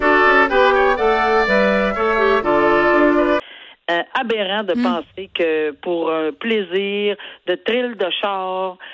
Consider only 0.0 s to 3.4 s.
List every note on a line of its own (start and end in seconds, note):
0.00 0.24 D4
0.00 0.47 F#4
0.00 0.49 A4
0.00 0.47 D5
0.25 0.50 C#4
0.48 0.98 B3
0.48 0.96 G4
0.48 0.74 B4
0.48 0.96 G5
0.74 0.96 C#5
0.96 1.47 A3
0.96 1.45 A4
0.96 1.94 D5
0.96 1.45 F#5
1.46 1.96 G3
1.46 1.95 B4
1.46 2.43 E5
1.95 2.41 A3
1.95 2.17 A4
1.95 2.43 C#5
2.17 2.42 G4
2.41 2.90 D3
2.41 3.40 F4
2.41 3.16 A4
2.41 3.40 D5
2.91 3.40 D4
3.17 3.40 B4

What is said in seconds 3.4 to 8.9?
euh, aberrant de penser que pour un plaisir de thrill de char